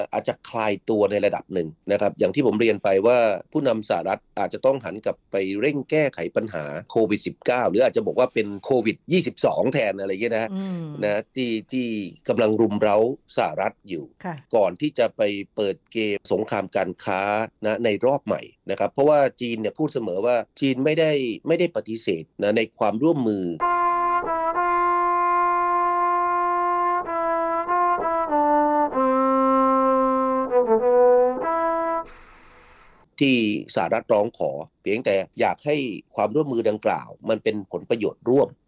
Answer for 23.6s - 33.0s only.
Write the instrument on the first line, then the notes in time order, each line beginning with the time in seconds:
trombone
23.60 F4
24.25 E4
24.54 F4
27.05 E4
27.67 F4
28.01 E4
28.28 D4
28.93 C4
30.49 B3
30.64 A3
30.78 B3
31.42 E4